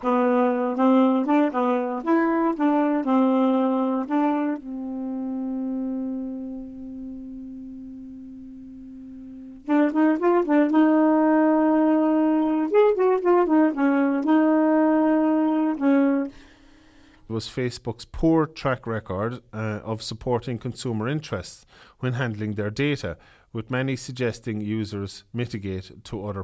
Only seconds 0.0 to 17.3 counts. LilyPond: \new Staff \with { instrumentName = "saxophone" } { \time 4/4 \tempo 4 = 118 b4. c'4 d'8 b4 | e'4 d'4 c'2 | d'4 c'2.~ | c'1~ |
c'2. d'8 dis'8 | f'8 d'8 dis'2.~ | dis'4 gis'8 fis'8 f'8 dis'8 cis'4 | dis'2. cis'4 | }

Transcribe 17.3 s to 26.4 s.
was Facebook's poor track record uh, of supporting consumer interests when handling their data, with many suggesting users mitigate to other